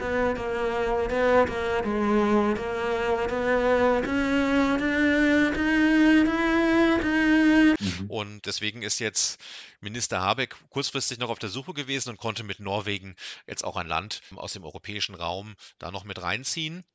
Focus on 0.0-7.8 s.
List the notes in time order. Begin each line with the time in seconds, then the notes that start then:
0.00 B3
0.36 A#3
1.10 B3
1.47 A#3
1.83 G#3
2.56 A#3
3.29 B3
4.05 C#4
4.79 D4
5.55 D#4
6.26 E4
7.02 D#4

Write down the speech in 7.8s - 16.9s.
Mhm. Und deswegen ist jetzt Minister Habeck kurzfristig noch auf der Suche gewesen und konnte mit Norwegen jetzt auch ein Land aus dem europäischen Raum da noch mit reinziehen.